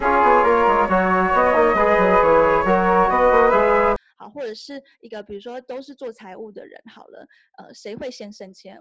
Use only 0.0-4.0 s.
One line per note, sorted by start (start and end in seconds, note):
0.00 0.21 C#4
0.00 0.89 F4
0.00 0.43 G#4
0.00 1.34 C#5
0.22 0.43 B3
0.43 0.65 A#3
0.43 0.87 A#4
0.67 0.88 G#3
0.88 1.33 F#3
0.88 1.53 F#4
0.88 1.75 C#5
1.33 1.55 B3
1.33 2.22 D#5
1.53 1.74 A#3
1.53 1.76 D#4
1.74 1.96 G#3
1.74 2.65 G#4
1.74 2.64 B4
1.97 2.19 F#3
2.22 2.64 E3
2.22 3.09 C#5
2.64 3.08 F#3
2.64 3.52 F#4
2.64 3.09 A#4
3.09 3.31 B3
3.09 3.96 B4
3.09 3.50 D#5
3.31 3.52 A#3
3.50 3.96 G#3
3.50 3.96 G#4
3.50 3.94 E5